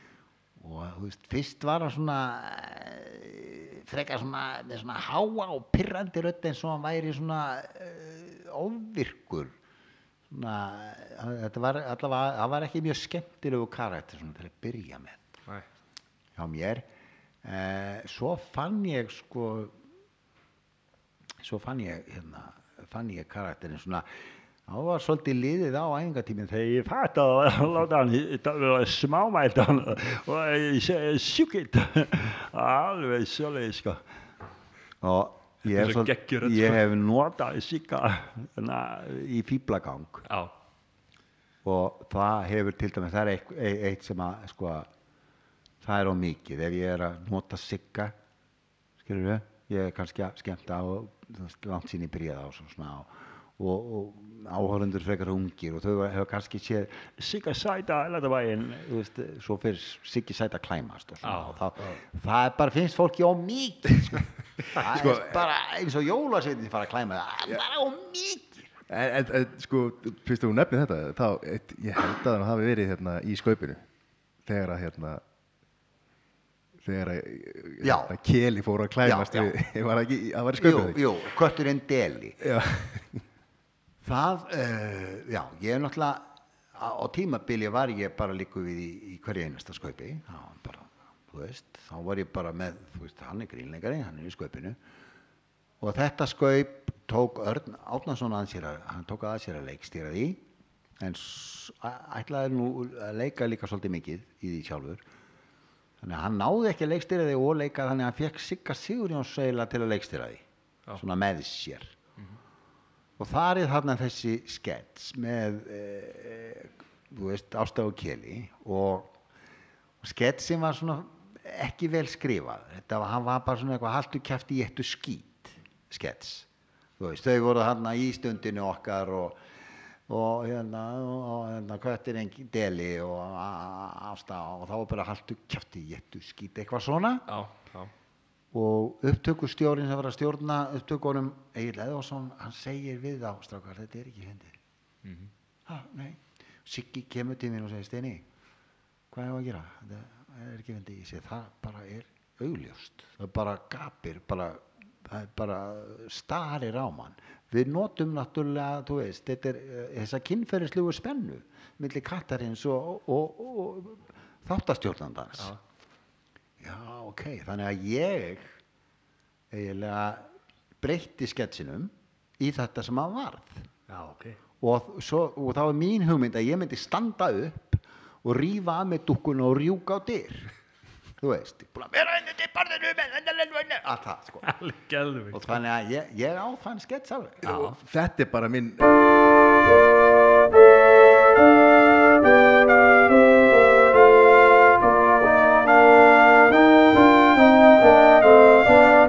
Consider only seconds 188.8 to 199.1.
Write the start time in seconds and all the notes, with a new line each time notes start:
188.80 D4 F4 A4 D5
189.66 A#3 D5
190.51 A3 A4 C#5 E5
191.34 D4 D5 F5
192.21 B3 G4 G5
192.67 F5
193.08 C4 C5 E5
193.52 A#3
193.92 A3 F4 F5
194.80 A#3 A#4 D5
195.23 D#4
195.64 D4 F5
196.49 D#4 G5
196.94 D4 F4
197.35 C4 D#4 D#5
197.80 A#3 D4
198.21 A3 C4 F5
198.65 B3 D4 D5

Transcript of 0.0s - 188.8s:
Og þú veist, fyrst var hann svona eh, frekar svona með svona háa og pirrandi rödd eins og hann væri svona ofvirkur. Svona, eh, þetta var allavega, það var ekki mjög skemmtilegu karakter svona til að byrja með. Nei. hjá mér eh, svo fann ég sko svo fann ég hérna, fann ég karakterin svona þá var svolítið liðið á æfingatíminn þegar ég fatt að láta hann smámæltan og sjúkitt alveg svolítið sko. Og ég hef, svol- ég sko. hef notað sigga hérna, í fýblagang og það hefur til dæmis það er eitt, eitt sem að sko það er á mikið. Ef ég er að nota sigga skilur við, ég er kannski að skemmta þú veist, langt sín í bríða og svona og, og, og áhörundur frekar ungir og þau hefur kannski séð sigga sæta þetta þú veist, svo fyrir siggi sæta klæmast og svona. Já, og það, það er bara finnst fólki á mikið sko. það Sko, er bara eins og jólasveitin fara að klæma. Það er bara á mikið. En, en, en sko, fyrst að hún nefnir þetta, þá, eitt, ég held að hann hafi verið hérna í skaupinu þegar að hérna þegar að Keli fór að klæmast Já, já. við, var ekki, það var í jú, skaupinu jú, kötturinn deli. Það, uh, já, ég er náttúrulega, á, tímabili var ég bara líku við í, í hverju einasta veist, þá var ég bara með, veist, hann er grínleikari, hann er í skaupinu. Og þetta skaup tók Örn Átnason að sér að, hann tók að sér að leikstýra því, en ætlaði nú að leika líka svolítið mikið í því sjálfur, þannig að hann náði ekki að leikstýra því og leika þannig að hann fekk Sigga Sigurjóns eiginlega til að leikstýra því, Já. svona með sér. Og þar er þarna þessi skets með e, þú veist, Ástaf og Keli. Og, og sketsin var svona ekki vel skrifað. Þetta var, hann var bara svona eitthvað haltu kæft í eittu skít skets. Þú veist, þau voru þarna í stundinu okkar og og hérna, og hérna köttir engi deli og Ástaf og þá var bara haltu kæft í eittu skít eitthvað svona. Já, já. Og upptökustjórin sem var að stjórna upptökunum Egil Eðvarsson hann segir við þá strákar þetta er ekki hendir Mhm. ha, nei. Siggi kemur til mér og segir Steini hvað er að gera? Þetta er ekki hendir ég segi það bara er augljóst. Það bara gapir bara, það er bara starir á mann. Við notum náttúrulega þú veist þetta er uh, þessa kynferðislugu spennu milli kattarins og, og, og, og þáttastjórnandans. Já. Já, ok, þannig að ég eiginlega breytti sketsinum í þetta sem að varð. Já, ok. Og, svo, og þá er mín hugmynd að ég myndi standa upp og rífa að með dukkuna og rjúka á dyr þú veist, búin að vera henni til barðinu með allt það sko. Alveg geðvig og þannig að ég, ég á þann skets alveg. Og þetta er bara minn